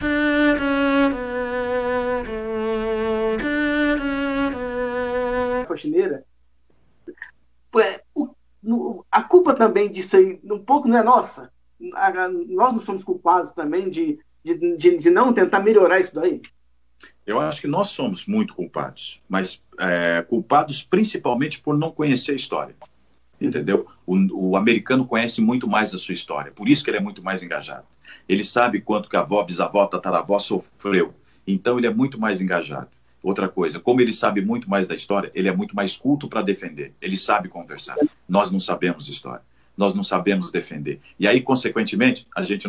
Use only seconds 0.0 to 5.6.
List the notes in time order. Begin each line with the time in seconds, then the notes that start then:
0.01 D4
0.58 C#4
1.11 B3
2.26 A3
3.42 D4
3.98 C#4
4.52 B3